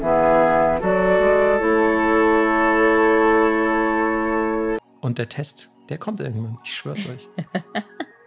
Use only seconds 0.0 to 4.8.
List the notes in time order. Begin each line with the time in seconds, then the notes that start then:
0.00 E3 B3 G#4 E5
0.80 F#3 F#4 A4 D5
1.19 G#3
1.59 A3 E4 C#5